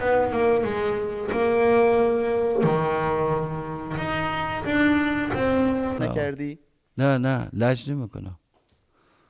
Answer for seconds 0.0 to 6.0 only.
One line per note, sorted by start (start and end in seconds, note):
0.00 0.32 B3
0.32 0.64 A#3
0.64 1.30 G#3
1.31 2.63 A#3
2.63 3.96 D#3
3.97 4.64 D#4
4.65 5.31 D4
5.33 5.98 C4